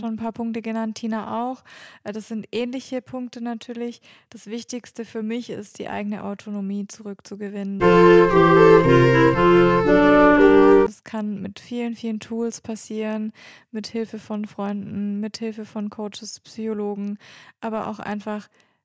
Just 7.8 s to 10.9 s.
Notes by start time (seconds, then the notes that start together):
7.80 F3 F4 A4 C5
8.30 E3 G4
8.55 A4
8.83 C3 F4 A#4
9.11 E4
9.33 F3 F4 A4
9.83 F#3 D4 D5
10.37 G3 G4 A#4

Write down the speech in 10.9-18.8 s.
Das kann mit vielen, vielen Tools passieren, mit Hilfe von Freunden, mit Hilfe von Coaches, Psychologen, aber auch einfach